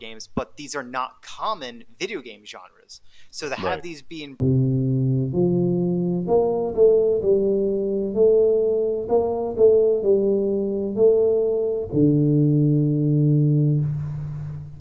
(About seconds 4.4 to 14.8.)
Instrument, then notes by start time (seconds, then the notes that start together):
tuba
4.40 C3
5.32 F3
6.27 A#3
6.74 A3
7.21 G3
8.14 A3
9.08 A#3
9.57 A3
10.02 G3
10.95 A3
11.93 D3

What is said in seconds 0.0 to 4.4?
games, but these are not common video game genres. So to have right. these being